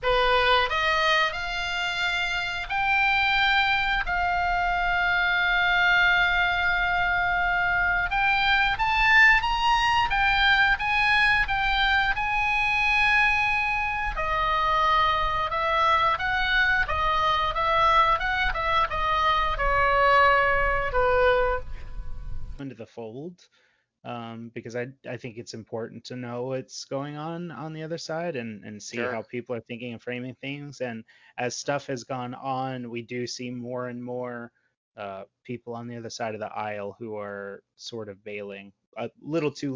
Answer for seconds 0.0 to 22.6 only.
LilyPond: \new Staff \with { instrumentName = "oboe" } { \time 4/4 \tempo 4 = 89 b'4 dis''4 f''2 | g''2 f''2~ | f''1 | g''4 a''4 ais''4 g''4 |
gis''4 g''4 gis''2~ | gis''4 dis''2 e''4 | fis''4 dis''4 e''4 fis''8 e''8 | dis''4 cis''2 b'4 | }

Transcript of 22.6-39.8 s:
into the fold um, because I I think it's important to know what's going on on the other side and and see Sure. how people are thinking and framing things and as stuff has gone on we do see more and more uh, people on the other side of the aisle who are sort of bailing a little too